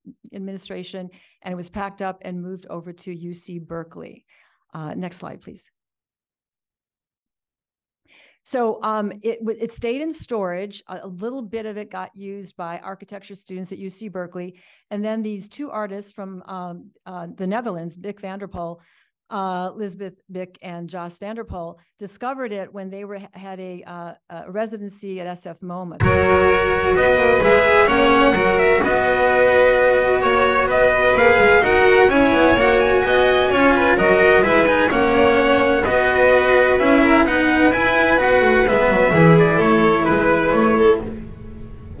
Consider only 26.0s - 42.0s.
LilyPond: <<
  \new Staff \with { instrumentName = "trumpet" } { \time 4/4 \tempo 4 = 128 cis''2 dis''4 e''4 | fis''4. e''8 dis''2~ | dis''4 cis''4 dis''4 f''4 | fis''4 gis''4 fis''8 gis''4.~ |
gis''4 dis''4 e''8 gis''8 fis''4~ | fis''4 dis''2 e''4 | fis''4 gis''4 fis''4 e''4~ | e''8 d''8 cis''4 b'4 cis''4 | }
  \new Staff \with { instrumentName = "violin" } { \time 4/4 ais'2 b'2 | cis''4 ais'4 b'2~ | b'4 cis''4 b'2 | ais'4 cis''2 dis''4 |
cis''8 b'8 ais'4 b'4 cis''4~ | cis''4 b'2~ b'8 ais'8 | b'1 | gis'4 a'4 b'4. a'8 | }
  \new Staff \with { instrumentName = "cello" } { \time 4/4 fis'2. gis'4 | cis'4 fis'2.~ | fis'2. gis'4 | fis'4 e'4 fis'2 |
f'4 fis'4 e'8 dis'8 cis'4~ | cis'4 fis'2 e'4 | dis'4 e'4 fis'4 b4 | e'1 | }
  \new Staff \with { instrumentName = "double bass" } { \time 4/4 fis2 b8 ais8 gis4 | ais4 fis4 b2~ | b4 ais4 b4 ais8 gis8 | dis'4 cis'8 b8 ais4 b4 |
cis'4 fis4 gis4 ais4~ | ais4 b2 cis'4 | b4 e'4 b8 a8 gis8 fis8 | e4 a4 gis4 a4 | }
>>